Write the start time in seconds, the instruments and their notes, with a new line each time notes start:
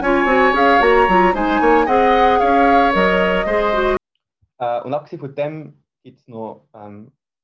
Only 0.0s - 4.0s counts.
0.00 bassoon C#4, clarinet F4, oboe C#5, flute G#5
0.25 bassoon C4, clarinet F#4
0.53 bassoon C#4, clarinet G#4, flute F5
0.79 bassoon A#3, clarinet F#4, flute A#5
1.08 bassoon F#3, clarinet F4
1.33 bassoon G#3, clarinet D#4, oboe C5, flute G#5
1.60 bassoon A#3, oboe C#5
1.85 bassoon C4, clarinet G#4, oboe D#5, flute F#5
2.39 bassoon C#4, oboe C#5, flute F5
2.92 bassoon F#3, clarinet A#4, flute D#5
3.45 bassoon G#3, clarinet G#4, oboe C5
3.73 clarinet F#4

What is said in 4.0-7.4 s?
Äh, und abgesehen von dem gibt es noch ähm,